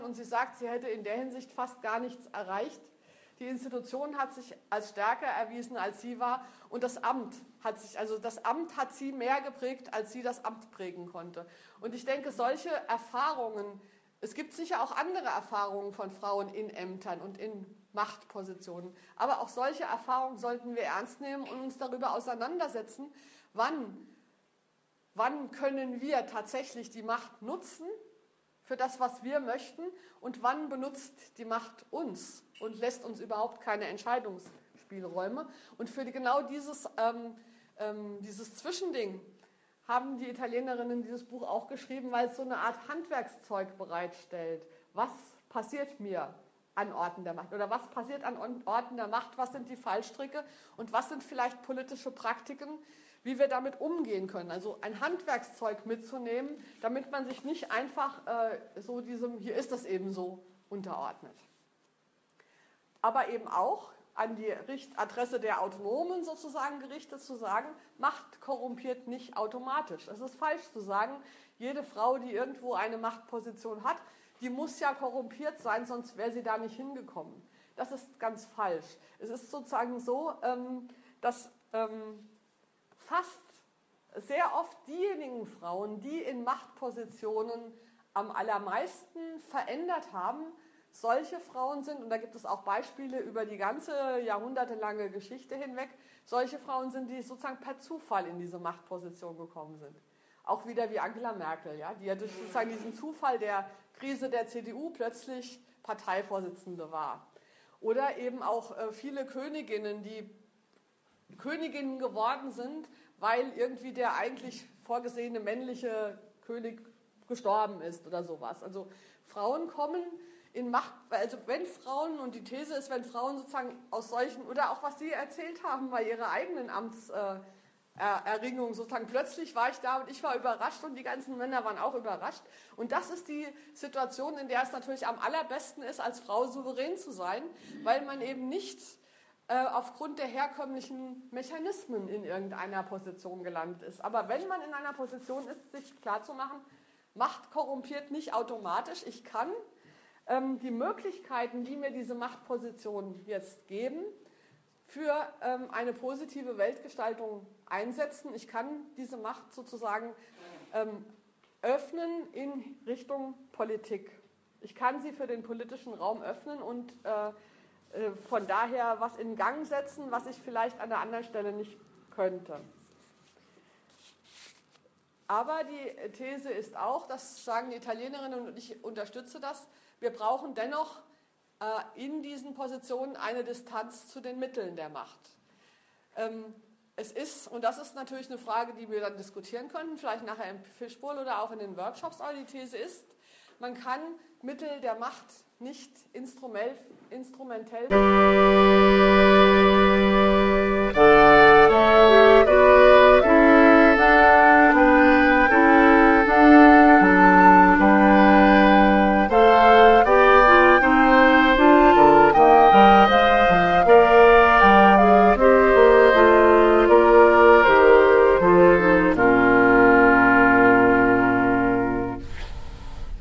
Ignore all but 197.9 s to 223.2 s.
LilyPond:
<<
  \new Staff \with { instrumentName = "flute" } { \time 4/4 \tempo 4 = 79 d''1 | fis''4 e''4 d''4 e''4 | fis''4 g''2 fis''4 | a''4 g''2 f''4 |
g''2 a''4 g''4 | f''2 g''8 f''8 dis''4~ | dis''4 d''4 c''2 | ais'1 | }
  \new Staff \with { instrumentName = "oboe" } { \time 4/4 b'1 | d''4 cis''4 b'4 a'4~ | a'4 b'4 a'2~ | a'4 b'2 c''4 |
d''4 c''4. ais'8 dis''4~ | dis''4 d''2 c''4~ | c''4 ais'2 a'4 | f'1 | }
  \new Staff \with { instrumentName = "clarinet" } { \time 4/4 g'1 | a'4. g'8 fis'4 e'4 | d'2 e'4 d'4~ | d'2. a'4 |
g'8 f'8 dis'4 f'4 ais8 ais'8 | c''4 ais'4. gis'8 g'4 | f'2 g'4 f'8 dis'8 | cis'1 | }
  \new Staff \with { instrumentName = "bassoon" } { \time 4/4 g1 | d4 a4 b4 cis'4 | d'4 b4 cis'4 d'4 | fis4 g2 a4 |
b4 c'4 d'8 d8 dis8 g8 | gis8 f8 ais4 g4 c'8 ais8 | a4 ais4 dis4 f4 | ais,1 | }
>>